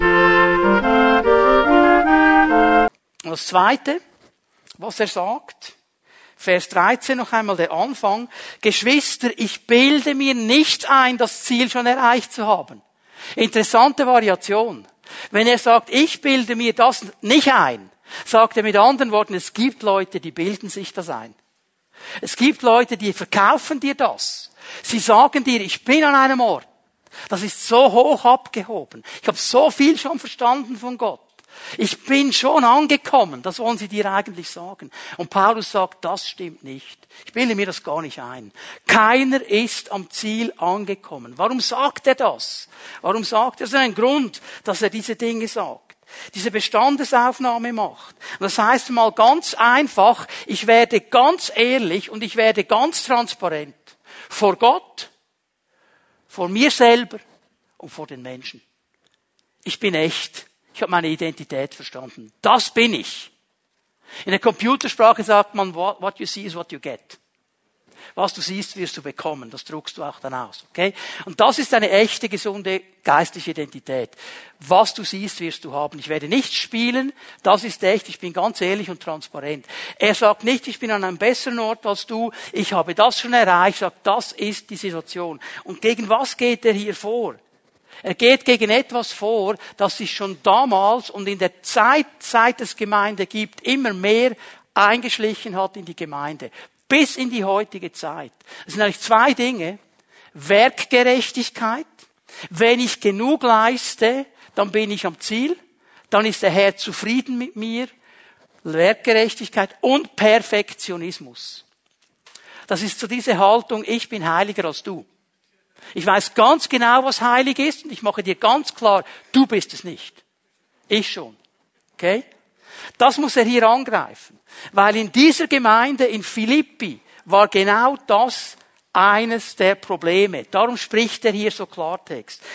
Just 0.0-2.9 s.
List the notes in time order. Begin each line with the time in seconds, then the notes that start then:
0.00 F3 F4 A4 C5
0.61 G3 A#4
0.80 A3 C4 C5 F5
1.22 A#3 G4 A#4 D5
1.43 C4
1.63 D4 F4 F5
1.82 G#4
2.02 D#4 G4 G5
2.48 A3 C5 F5